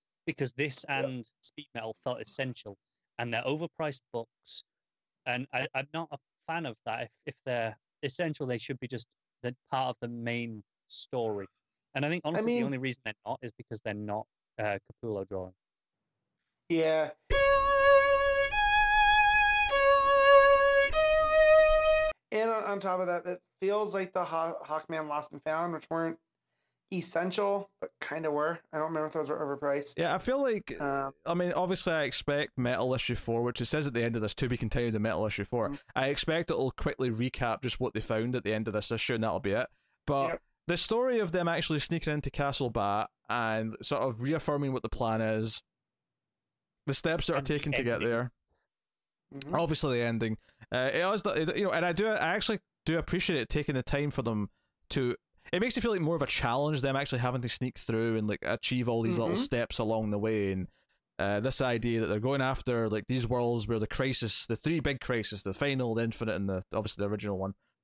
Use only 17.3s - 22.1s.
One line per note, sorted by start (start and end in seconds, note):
17.31 18.51 C#5
18.51 19.69 G#5
19.69 20.89 C#5
20.92 22.12 D#5